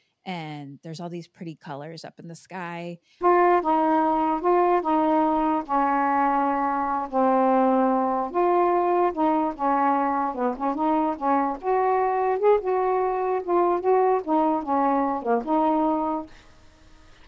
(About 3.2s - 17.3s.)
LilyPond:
\new Staff \with { instrumentName = "saxophone" } { \time 4/4 \tempo 4 = 147 f'4 dis'2 f'4 | dis'2 cis'2~ | cis'4. c'2~ c'8~ | c'8 f'2 dis'4 cis'8~ |
cis'4. b8 cis'8 dis'4 cis'8~ | cis'8 fis'2 gis'8 fis'4~ | fis'4 f'4 fis'4 dis'4 | cis'4. ais8 dis'2 | }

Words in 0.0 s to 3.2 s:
And there's all these pretty colors up in the sky,